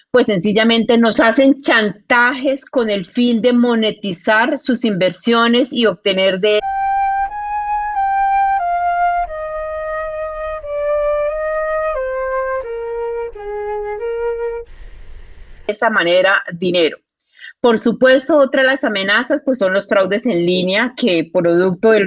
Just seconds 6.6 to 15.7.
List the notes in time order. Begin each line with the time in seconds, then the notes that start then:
6.60 G5
7.28 G#5
7.95 G5
8.59 F5
9.26 D#5
10.62 D5
11.28 D#5
11.94 C5
12.63 A#4
13.34 G#4
13.98 A#4